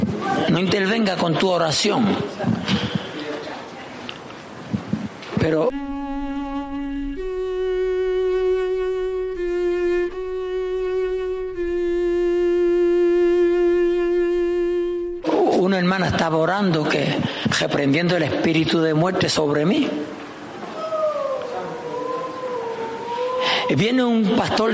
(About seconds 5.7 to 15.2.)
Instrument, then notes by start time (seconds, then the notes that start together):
viola
5.70 C#4
7.17 F#4
9.36 F4
10.12 F#4
11.54 F4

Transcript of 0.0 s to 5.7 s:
no intervenga con tu oración. Pero